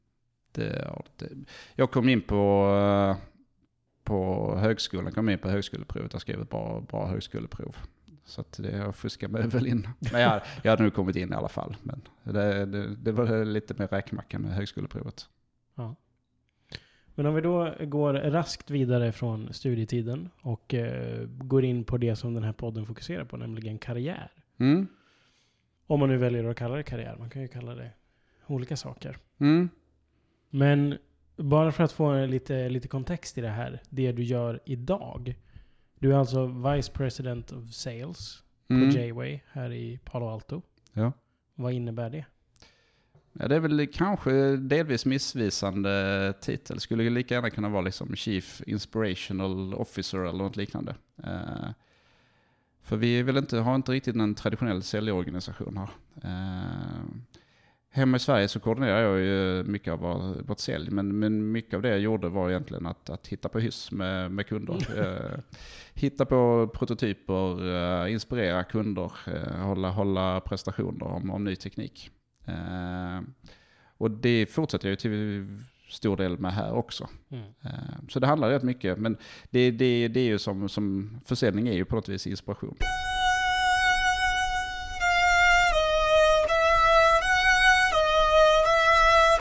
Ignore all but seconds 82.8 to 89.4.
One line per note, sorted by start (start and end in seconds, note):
82.81 85.00 F#5
85.00 85.72 F5
85.72 86.45 D#5
86.48 87.21 E5
87.21 87.92 F#5
87.92 88.65 D#5
88.65 89.38 E5